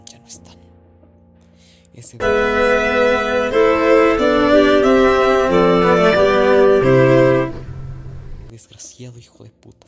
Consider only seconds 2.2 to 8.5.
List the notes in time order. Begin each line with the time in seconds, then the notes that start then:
2.20 G#3 B3 B4 E5
3.50 A3 E4 A4 C5
4.18 B3 D4 D5
4.52 G4
4.83 C4 E5
5.48 F3 A4 D5
5.82 B3
5.97 A3
6.15 G3 B3 G4
6.81 C3 E4 C5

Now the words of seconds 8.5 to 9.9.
desgraciado hijo de puta